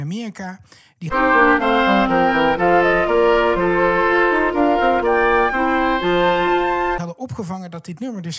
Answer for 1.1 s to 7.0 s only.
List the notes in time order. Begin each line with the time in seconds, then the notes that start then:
1.10 C4 D#4 G4 C5
1.33 A#3 D4
1.58 A3 C4 C5 F5
1.85 G3
2.08 F3 A#4 G5
2.32 E3
2.56 F3 F4 A4 F5
2.82 D#5
3.07 A#3 A#4 D5
3.55 F3 A4 C5
4.07 F4
4.30 D#4
4.53 D4 A#4 F5
4.80 C4
5.00 A#3 D5 G5
5.51 C4 E4 C5
5.99 F3 F4 A5
6.52 F4